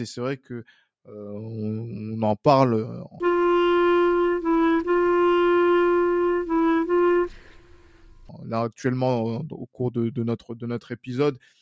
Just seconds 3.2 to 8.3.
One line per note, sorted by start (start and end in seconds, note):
3.20 4.41 F4
4.41 4.82 E4
4.84 6.46 F4
6.46 6.85 E4
6.85 7.26 F4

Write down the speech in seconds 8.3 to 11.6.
là actuellement au cours de, de, notre de notre épisode,